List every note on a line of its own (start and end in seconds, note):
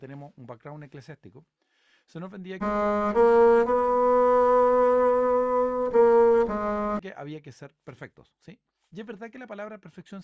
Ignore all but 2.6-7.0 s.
2.60 3.13 G#3
3.14 3.65 A#3
3.65 5.90 B3
5.92 6.45 A#3
6.47 6.99 G#3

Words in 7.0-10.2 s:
que había que ser perfectos, ¿sí? Y es verdad que la palabra perfección